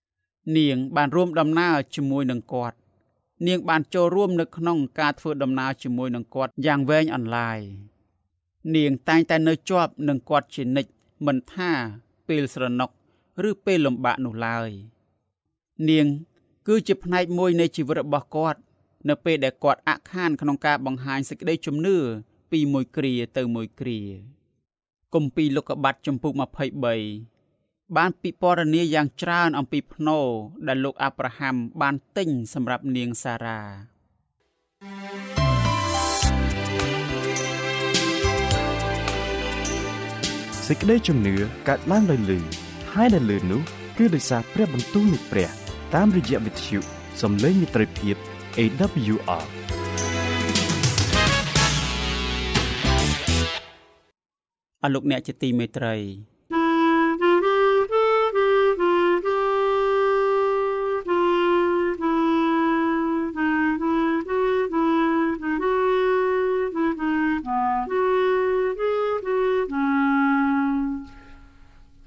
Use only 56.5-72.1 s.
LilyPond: \new Staff \with { instrumentName = "clarinet" } { \time 4/4 \tempo 4 = 132 e'4. f'8 g'4 a'4 | g'4 f'4 g'2~ | g'2 f'2 | e'2. dis'4 |
e'4 fis'4 e'4. dis'8 | fis'2~ fis'8 e'8 dis'4 | b4 fis'2 gis'4 | fis'4 cis'2. | }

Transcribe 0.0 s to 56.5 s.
នាងបានរួមដំណើរជាមួយនឹងគាត់នាងបានចូលរួមនៅក្នុងការធ្វើដំណើរជាមួយនឹងគាត់យ៉ាងវែងអន្លាយនាងតែងតែនៅជាប់នឹងគាត់ជានិច្ចមិនថាពេលស្រណុកឬពេលលំបាកនោះឡើយនាងគឺជាផ្នែកមួយនៃជីវិតរបស់គាត់នៅពេលដែលគាត់អាក់ខានក្នុងការបង្ហាញសេចក្តីជំនឿពីមួយគ្រាទៅមួយគ្រាគម្ពីរលោកុបាតចំពុក 23បានពិពណ៌នាយ៉ាងច្រើនអំពីភ្នោ ដែលលោកអាប់រ៉ាហាំបានទិញសម្រាប់នាងសារ៉ាសេចក្តីជំនឿកើតឡើងដោយលឺហើយដែលលឺនោះគឺដោយសារព្រះបន្ទូលនៃព្រះតាមរយៈវិទ្យុសំឡេងមិត្តភាព AWR អរលោកអ្នកជាទីមេត្រី